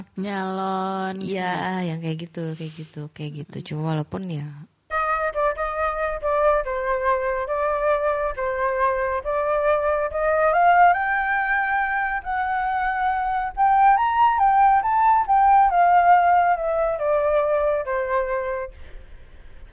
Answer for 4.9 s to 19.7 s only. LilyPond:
\new Staff \with { instrumentName = "flute" } { \time 4/4 \tempo 4 = 139 dis''4 d''8 dis''4. d''4 | c''2 d''2 | c''2 d''2 | dis''4 f''4 g''2~ |
g''4 fis''2. | g''4 ais''4 g''4 a''4 | g''4 f''2 e''4 | d''2 c''2 | }